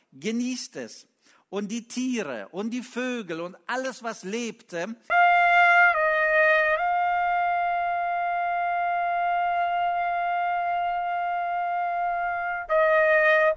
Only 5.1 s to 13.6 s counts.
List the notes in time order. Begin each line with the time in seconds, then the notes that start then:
5.10 F5
5.94 D#5
6.77 F5
12.69 D#5